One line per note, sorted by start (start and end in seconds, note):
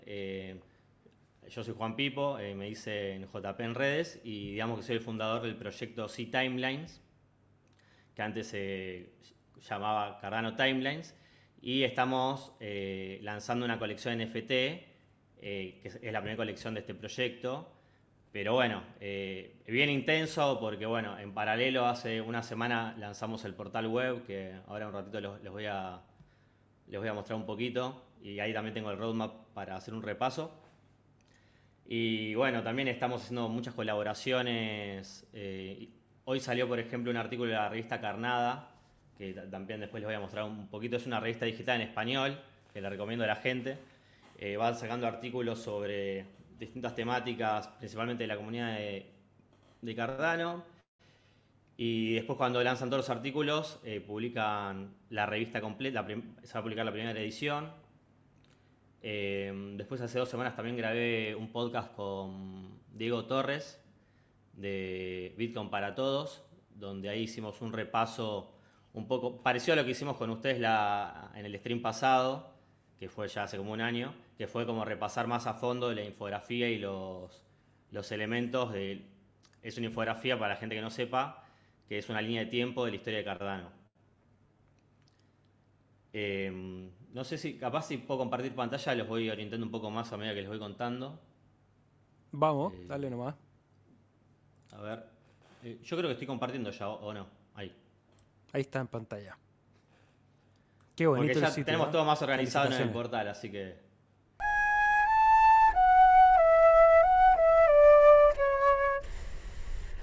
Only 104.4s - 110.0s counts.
104.40 105.05 G#5
105.05 105.71 A5
105.73 106.37 F#5
106.37 107.02 E5
107.02 107.35 F#5
107.36 107.67 E5
107.67 108.33 D5
108.37 109.02 C#5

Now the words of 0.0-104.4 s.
Eh, yo soy Juan Pipo, me dice en JP en redes y digamos que soy el fundador del proyecto C Timelines, que antes se llamaba Cardano Timelines, y estamos eh, lanzando una colección NFT, que es la primera colección de este proyecto. Pero bueno, bien intenso porque bueno, en paralelo hace una semana lanzamos el portal web, que ahora un ratito les voy a, les voy a mostrar un poquito, y ahí también tengo el roadmap para hacer un repaso. Y bueno, también estamos haciendo muchas colaboraciones. Eh, hoy salió, por ejemplo, un artículo de la revista Carnada, que también después les voy a mostrar un poquito. Es una revista digital en español, que la recomiendo a la gente. Eh, va sacando artículos sobre distintas temáticas, principalmente de la comunidad de, Cardano. Y después cuando lanzan todos los artículos, eh, publican la revista completa, se va a publicar la primera edición, Em, después hace dos semanas también grabé un podcast con Diego Torres de Bitcoin para Todos, donde ahí hicimos un repaso un poco parecido a lo que hicimos con ustedes en el stream pasado, que fue ya hace como un año, que fue como repasar más a fondo la infografía y los, los elementos de... Es una infografía para la gente que no sepa, que es una línea de tiempo de la historia de Cardano. Em, no sé si capaz si puedo compartir pantalla, los voy orientando un poco más a medida que les voy contando. Vamos, eh, dale nomás. A ver. Eh, yo creo que estoy compartiendo ya, o, no. Ahí. Ahí está en pantalla. Qué bonito. Porque ya tenemos todo más organizado en el portal, así que.